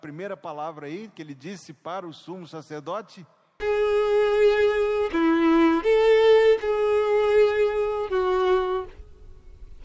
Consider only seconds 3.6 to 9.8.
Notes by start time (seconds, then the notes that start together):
3.60 G#4
5.12 E4
5.83 A4
6.61 G#4
8.10 F#4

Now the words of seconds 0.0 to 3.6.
primeira palavra aí que ele disse para o sumo sacerdote?